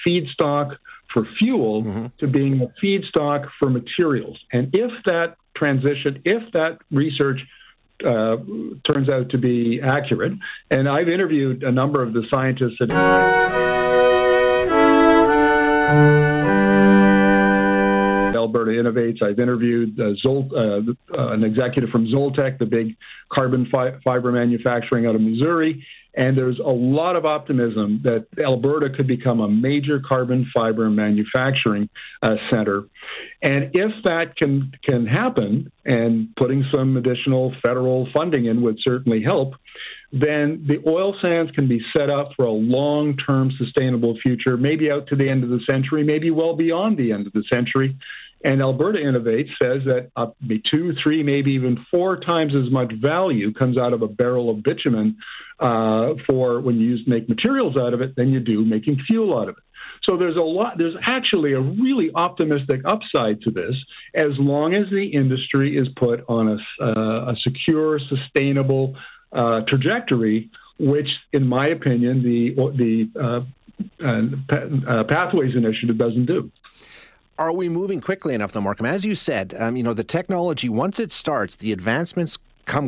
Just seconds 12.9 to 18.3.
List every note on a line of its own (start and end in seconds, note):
12.90 13.51 F#3
12.90 13.20 C#4
12.90 13.49 A#4
12.90 13.49 F#5
13.21 14.67 F#4
13.49 14.69 B3
13.49 14.68 B4
13.49 14.67 D#5
14.67 15.27 C#4
14.67 15.25 E4
14.67 16.41 A4
14.67 15.26 E5
15.25 18.33 D4
15.25 15.86 D4
15.25 16.44 F#5
15.88 16.44 D3
16.41 18.33 G3
16.41 18.32 B4
16.41 18.33 G5